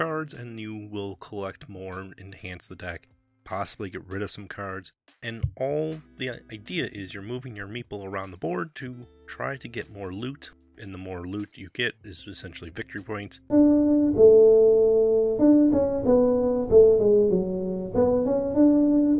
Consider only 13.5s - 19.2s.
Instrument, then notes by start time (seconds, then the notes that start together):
tuba
13.50 D4
14.16 A3
15.39 D4
15.72 C#4
16.05 B3
16.70 A3
16.99 G#3
17.29 F#3
17.94 B3
18.25 C#4
18.54 D4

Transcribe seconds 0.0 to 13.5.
cards and you will collect more enhance the deck, possibly get rid of some cards. And all the idea is you're moving your meeple around the board to try to get more loot. And the more loot you get is essentially victory points.